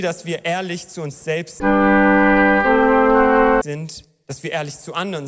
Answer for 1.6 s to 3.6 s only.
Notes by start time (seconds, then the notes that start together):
1.60 G3 D4 G4 B4
2.63 A3 C4 C5
3.13 F#4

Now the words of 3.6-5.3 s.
sind, dass wir ehrlich zu anderen